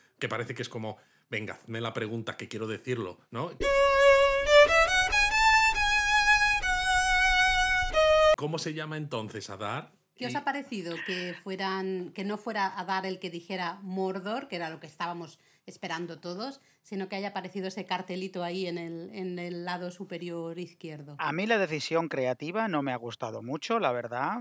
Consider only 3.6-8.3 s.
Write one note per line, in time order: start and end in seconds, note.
3.62 4.45 C#5
4.45 4.67 D5
4.68 4.87 E5
4.87 5.09 F#5
5.12 5.31 G#5
5.31 5.74 A5
5.74 6.61 G#5
6.62 7.91 F#5
7.93 8.34 D#5